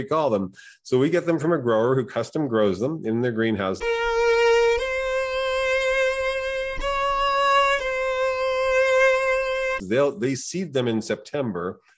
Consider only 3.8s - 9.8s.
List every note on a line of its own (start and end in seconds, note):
3.80 4.78 A#4
4.78 6.78 C5
6.80 7.79 C#5
7.79 9.79 C5